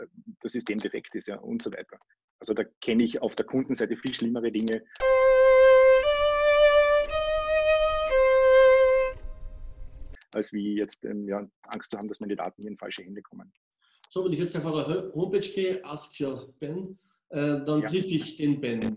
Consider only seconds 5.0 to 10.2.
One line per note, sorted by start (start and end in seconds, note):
5.00 6.02 C5
6.02 7.05 D5
7.09 8.09 D#5
8.09 9.13 C5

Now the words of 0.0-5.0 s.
das System defekt ist ja, und so weiter. Also da kenne ich auf der Kundenseite viel schlimmere Dinge,